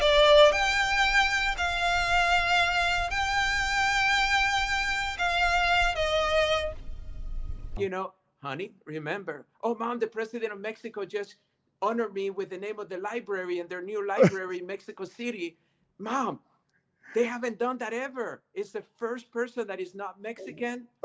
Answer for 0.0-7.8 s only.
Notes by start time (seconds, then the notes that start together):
0.00 D5
0.51 G5
1.57 F5
3.10 G5
5.18 F5
5.95 D#5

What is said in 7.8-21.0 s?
You know, honey, remember. Oh, mom, the president of Mexico just honored me with the name of the library and their new library in Mexico City. Mom, they haven't done that ever. It's the first person that is not Mexican